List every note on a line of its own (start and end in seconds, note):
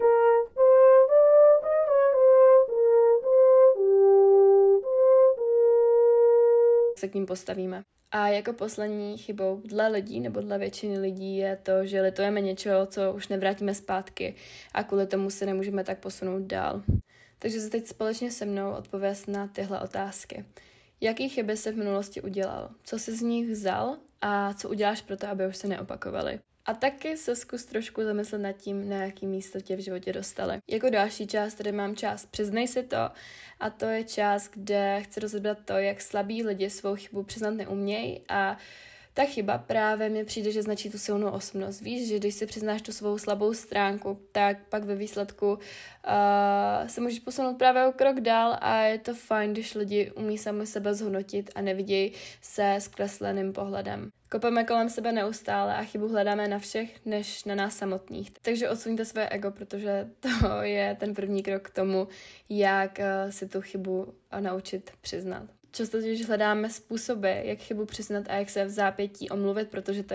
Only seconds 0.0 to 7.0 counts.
0.00 0.49 A#4
0.56 1.08 C5
1.08 1.61 D5
1.62 1.87 D#5
1.87 2.13 C#5
2.13 2.66 C5
2.68 3.21 A#4
3.22 3.75 C5
3.75 4.82 G4
4.82 5.36 C5
5.37 6.96 A#4